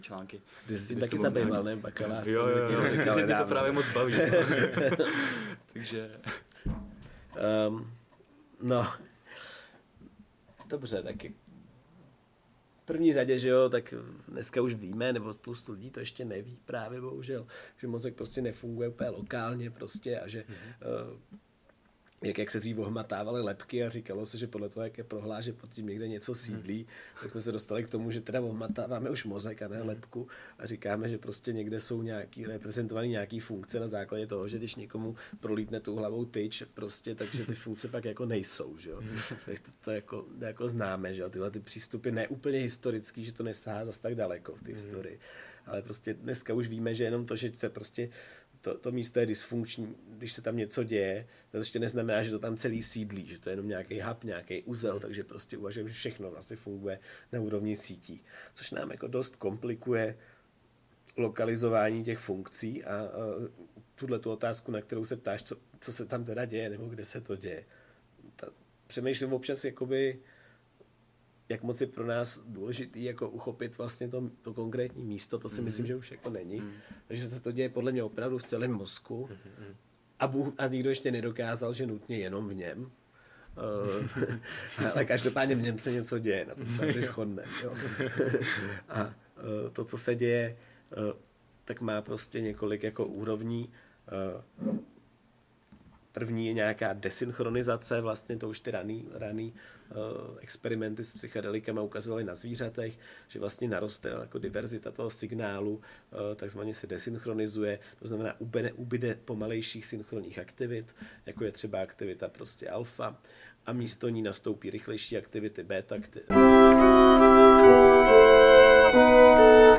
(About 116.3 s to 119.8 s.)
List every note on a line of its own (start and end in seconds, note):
116.30 117.64 C4
116.30 118.92 E4
116.30 116.77 G4
116.30 116.73 E5
116.78 117.19 F#4
116.78 117.19 D#5
117.19 118.05 G4
117.19 117.62 E5
117.62 118.07 B3
117.62 119.79 F#5
118.05 118.92 A3
118.05 118.92 C5
118.92 119.79 B3
118.92 119.79 D#4
118.92 119.35 B4
119.37 119.79 A4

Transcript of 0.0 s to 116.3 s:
články. Ty jsi taky zabýval, ne? Bakalář, jo, jo, jo, říkal Mě to právě moc baví. No. Takže... Um, no, dobře, tak v první řadě, že jo, tak dneska už víme, nebo spoustu lidí to ještě neví právě, bohužel, že mozek prostě nefunguje úplně lokálně prostě a že mm-hmm. uh, jak, jak se dřív ohmatávaly lepky a říkalo se, že podle toho, jak je prohlá, že pod tím někde něco sídlí, hmm. tak jsme se dostali k tomu, že teda ohmatáváme už mozek a ne hmm. lepku a říkáme, že prostě někde jsou nějaký reprezentovaný nějaký funkce na základě toho, že když někomu prolítne tu hlavou tyč, prostě, takže ty funkce pak jako nejsou, že jo. Hmm. Tak to, to jako, jako, známe, že jo, tyhle ty přístupy neúplně historický, že to nesahá zas tak daleko v té historii, ale prostě dneska už víme, že jenom to, že to je prostě to, to místo je dysfunkční, když se tam něco děje, to ještě neznamená, že to tam celý sídlí, že to je jenom nějaký hub, nějaký uzel, takže prostě uvažujeme, že všechno vlastně funguje na úrovni sítí, což nám jako dost komplikuje lokalizování těch funkcí a, a tuhle tu otázku, na kterou se ptáš, co, co se tam teda děje, nebo kde se to děje. Ta, přemýšlím občas, jakoby, jak moc je pro nás důležitý jako uchopit vlastně to, to konkrétní místo, to si mm. myslím, že už jako není. Mm. Takže se to děje podle mě opravdu v celém mozku. Mm. a, Bůh, a nikdo ještě nedokázal, že nutně jenom v něm. Uh, ale každopádně v něm se něco děje, na tom se asi shodne. Jo. a uh, to, co se děje, uh, tak má prostě několik jako úrovní. První je nějaká desynchronizace, vlastně to už ty raný, raný uh, experimenty s psychedelikama ukazovaly na zvířatech, že vlastně naroste jako diverzita toho signálu, uh, takzvaně se desynchroniζuje, to znamená ubyde, ubyde pomalejších synchronních aktivit, jako je třeba aktivita prostě alfa a místo ní nastoupí rychlejší aktivity beta